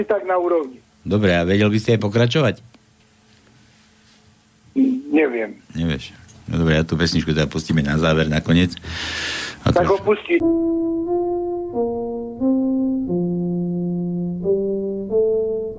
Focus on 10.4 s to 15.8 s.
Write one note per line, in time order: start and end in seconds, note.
10.40 11.06 E4
11.06 11.73 F4
11.73 12.39 A#3
12.39 13.07 C4
13.07 14.42 F3
14.43 15.09 G3
15.09 15.76 A3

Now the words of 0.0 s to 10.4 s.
tak na úrovni. Dobre, a vedel by si aj pokračovať? Neviem. Nevieš. No dobre, ja tú pesničku teda pustíme na záver nakoniec. A Tak to, ho pustí,